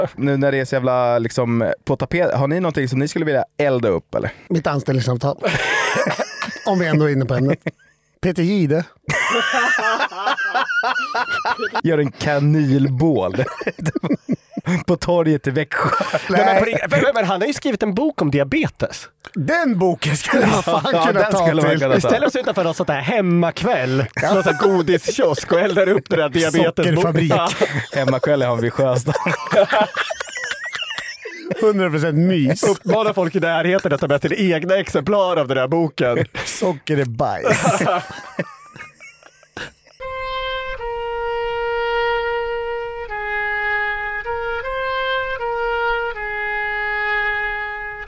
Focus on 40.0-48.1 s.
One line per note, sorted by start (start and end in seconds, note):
40.00 40.77 C5
40.78 43.08 A#4
43.08 44.24 G#4
44.24 44.63 A#4
44.63 45.39 C5
45.39 46.14 A#4
46.14 48.06 G#4